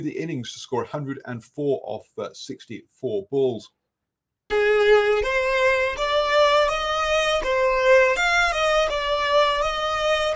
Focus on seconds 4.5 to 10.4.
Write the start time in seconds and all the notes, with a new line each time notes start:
4.50 G#4
5.23 C5
5.97 D5
6.68 D#5
7.43 C5
8.16 F5
8.51 D#5
8.89 D5
9.61 D#5